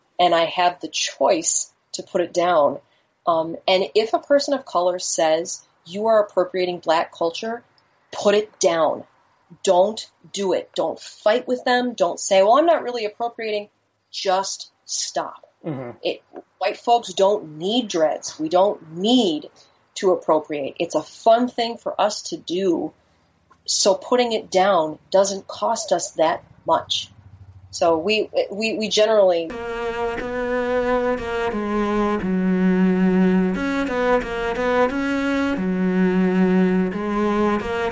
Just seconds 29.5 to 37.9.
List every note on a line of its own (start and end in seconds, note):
29.50 30.17 A#3
30.20 31.18 B3
31.18 31.51 A#3
31.51 32.19 G#3
32.22 33.54 F#3
33.54 33.87 C#4
33.87 34.21 B3
34.22 34.56 A#3
34.56 34.89 B3
34.89 35.57 C#4
35.57 36.92 F#3
36.92 37.60 G#3
37.60 37.91 A#3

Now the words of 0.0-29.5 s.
and I have the choice to put it down? Um, and if a person of color says you are appropriating black culture, put it down. Don't do it. Don't fight with them. Don't say, "Well, I'm not really appropriating." Just stop. Mm-hmm. It, white folks don't need dreads. We don't need to appropriate. It's a fun thing for us to do. So putting it down doesn't cost us that much. So we we, we generally